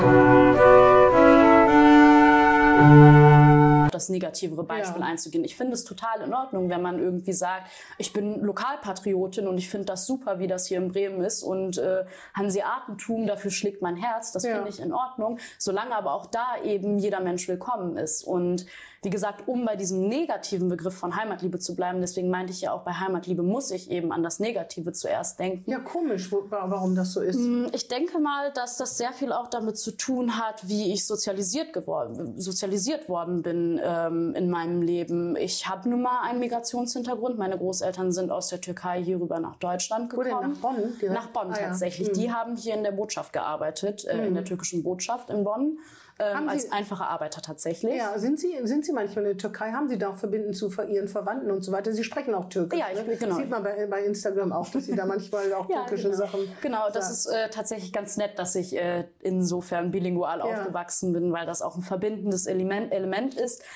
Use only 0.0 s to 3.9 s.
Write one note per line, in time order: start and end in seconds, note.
0.00 0.55 B2
0.00 0.57 D4
0.00 0.55 F#4
0.00 0.54 B4
0.54 1.11 B3
0.54 1.11 F#4
0.54 1.39 B4
0.54 1.09 D5
1.11 1.66 C#4
1.11 1.67 E4
1.11 1.67 E5
1.39 3.89 A4
1.66 2.77 D4
1.66 3.89 D4
1.66 3.89 F#5
2.80 3.89 D3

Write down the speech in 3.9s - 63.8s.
das negativere Beispiel ja. einzugehen. Ich finde es total in Ordnung, wenn man irgendwie sagt, ich bin Lokalpatriotin und ich finde das super, wie das hier in Bremen ist und äh, Hanseatentum, dafür schlägt mein Herz. Das ja. finde ich in Ordnung, solange aber auch da eben jeder Mensch willkommen ist. Und wie gesagt, um bei diesem negativen Begriff von Heimatliebe zu bleiben, deswegen meinte ich ja auch, bei Heimatliebe muss ich eben an das Negative zuerst denken. Ja, komisch, warum das so ist. Mm, ich denke mal, dass das sehr viel auch damit zu tun hat, wie ich sozialisiert geworden, sozialisiert worden bin ähm, in meinem Leben. Ich habe nun mal einen Migrationshintergrund. Meine Großeltern sind aus der Türkei hier rüber nach Deutschland gekommen. Wo denn, nach Bonn? Direkt? Nach Bonn ah, tatsächlich. Ja. Hm. Die haben hier in der Botschaft gearbeitet, äh, hm. in der türkischen Botschaft in Bonn ähm, als einfache Arbeiter tatsächlich. Ja, sind Sie, sind Sie manchmal in der Türkei? Haben Sie da auch Verbindungen zu Ihren Verwandten und so weiter? Sie sprechen auch Türkisch. Ja, ich, ne? genau. Sieht man bei, bei Instagram auch, dass Sie da manchmal auch ja, türkische genau. Sachen. Genau, das ist äh, tatsächlich ganz nett, dass ich äh, insofern bilingual ja. aufgewachsen bin, weil das auch ein verbindendes Element, Element ist.